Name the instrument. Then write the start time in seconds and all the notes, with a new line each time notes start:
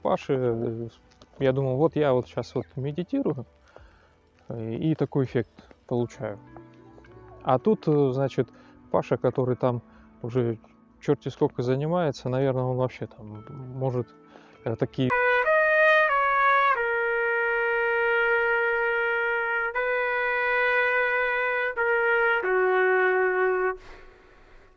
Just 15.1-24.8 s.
trumpet
15.10 B4
15.44 D#5
16.08 C#5
16.75 A#4
19.74 B4
21.76 A#4
22.43 F#4